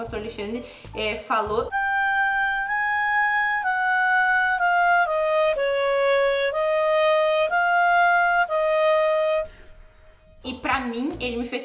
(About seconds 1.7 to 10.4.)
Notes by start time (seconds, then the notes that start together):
1.70 G5
2.67 G#5
3.63 F#5
4.59 F5
5.06 D#5
5.56 C#5
6.52 D#5
7.49 F5
8.47 D#5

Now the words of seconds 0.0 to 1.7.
pastor Alexandre é, falou,